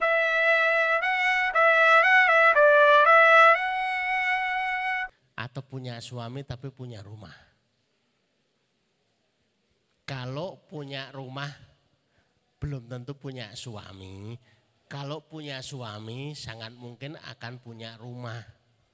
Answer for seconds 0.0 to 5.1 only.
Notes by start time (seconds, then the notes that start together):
0.00 E5
1.01 F#5
1.54 E5
2.03 F#5
2.28 E5
2.54 D5
3.05 E5
3.55 F#5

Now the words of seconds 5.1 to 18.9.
atau punya suami tapi punya rumah? Kalau punya rumah belum tentu punya suami. Kalau punya suami sangat mungkin akan punya rumah.